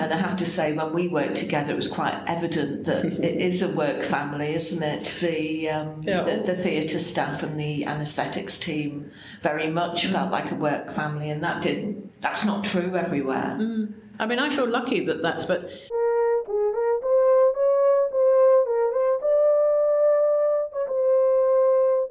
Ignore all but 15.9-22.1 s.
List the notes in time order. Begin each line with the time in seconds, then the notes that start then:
15.90 A#4
16.48 G#4
16.73 A#4
17.02 C5
17.54 C#5
18.11 C5
18.66 A#4
18.92 C5
19.21 D5
20.72 C#5
20.87 C5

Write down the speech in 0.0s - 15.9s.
and I have to say when we worked together, it was quite evident that it is a work family, isn't it? The um, yeah. the, the theatre staff and the anaesthetics team very much mm. felt like a work family, and that didn't. That's not true everywhere. Mm. I mean, I feel lucky that that's, but